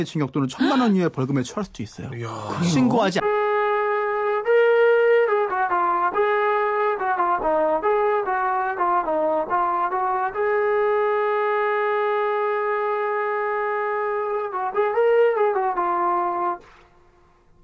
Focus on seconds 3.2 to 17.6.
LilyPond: \new Staff \with { instrumentName = "trombone" } { \time 4/4 \tempo 4 = 143 gis'2. ais'4~ | ais'4 gis'8 fis'8 f'4 gis'4~ | gis'4 fis'8 f'8 dis'4 gis'4 | fis'4~ fis'16 f'8. dis'4 f'4 |
fis'4 gis'2.~ | gis'1~ | gis'2. fis'8 gis'8 | ais'4 gis'8 fis'8 f'2 | }